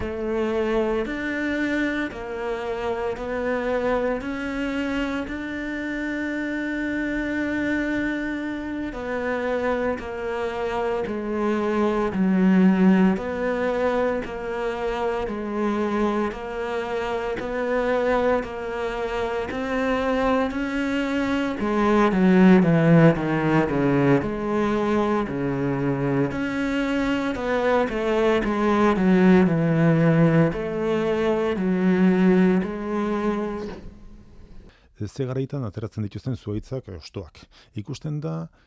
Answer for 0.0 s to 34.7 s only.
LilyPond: \new Staff \with { instrumentName = "cello" } { \time 4/4 \tempo 4 = 57 a4 d'4 ais4 b4 | cis'4 d'2.~ | d'8 b4 ais4 gis4 fis8~ | fis8 b4 ais4 gis4 ais8~ |
ais8 b4 ais4 c'4 cis'8~ | cis'8 gis8 fis8 e8 dis8 cis8 gis4 | cis4 cis'4 b8 a8 gis8 fis8 | e4 a4 fis4 gis4 | }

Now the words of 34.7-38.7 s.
e, ze garaitan ateratzen dituzten zuaitzak ostoak. Ikusten da,